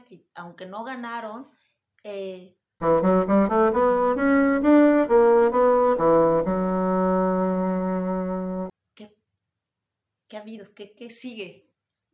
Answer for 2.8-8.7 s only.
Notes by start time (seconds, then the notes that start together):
2.81 E3
3.02 F#3
3.27 G3
3.48 A3
3.72 B3
4.15 C#4
4.62 D4
5.08 A#3
5.51 B3
5.97 E3
6.44 F#3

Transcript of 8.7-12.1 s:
¿qué, ¿qué, ha habido? ¿Qué, qué sigue?